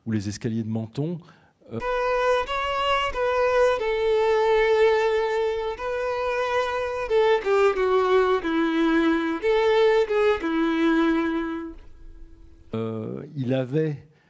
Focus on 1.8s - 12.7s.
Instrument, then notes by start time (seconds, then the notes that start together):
violin
1.80 B4
2.46 C#5
3.13 B4
3.79 A4
5.77 B4
7.08 A4
7.44 G4
7.76 F#4
8.42 E4
9.41 A4
10.07 G#4
10.41 E4